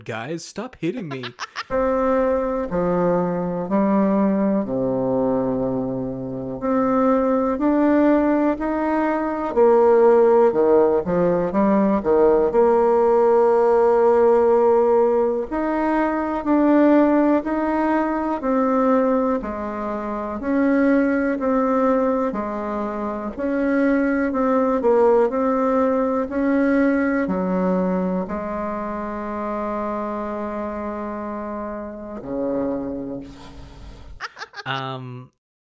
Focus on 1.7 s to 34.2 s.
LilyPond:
\new Staff \with { instrumentName = "bassoon" } { \time 4/4 \tempo 4 = 61 c'4 f4 g4 c4~ | c4 c'4 d'4 dis'4 | ais4 dis8 f8 g8 dis8 ais4~ | ais2 dis'4 d'4 |
dis'4 c'4 gis4 cis'4 | c'4 gis4 cis'4 c'8 ais8 | c'4 cis'4 fis4 gis4~ | gis2. cis4 | }